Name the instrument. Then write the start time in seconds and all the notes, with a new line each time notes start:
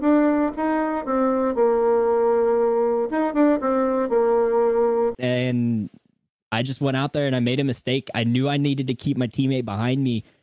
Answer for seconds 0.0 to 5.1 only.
bassoon
0.00 D4
0.56 D#4
1.05 C4
1.55 A#3
3.10 D#4
3.33 D4
3.60 C4
4.09 A#3